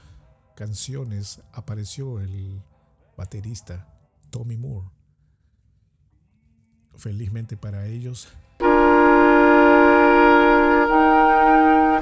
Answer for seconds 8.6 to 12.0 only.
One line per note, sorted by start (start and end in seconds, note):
8.60 10.89 D4
8.60 10.86 F4
8.60 12.00 A#4
8.60 10.88 G#5
10.87 12.01 D#4
10.87 12.02 D#4
10.87 12.01 G5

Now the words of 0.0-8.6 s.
canciones apareció el baterista Tommy Moore. Felizmente para ellos,